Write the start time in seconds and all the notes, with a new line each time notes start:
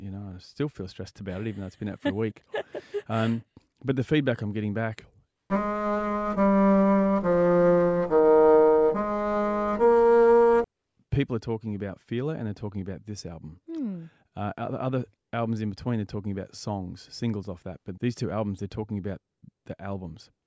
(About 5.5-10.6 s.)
5.50 G#3
6.35 G3
7.22 F3
8.09 D#3
8.93 G#3
9.78 A#3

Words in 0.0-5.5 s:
You know, I still feel stressed about it, even though it's been out for a week. Um, but the feedback I'm getting back,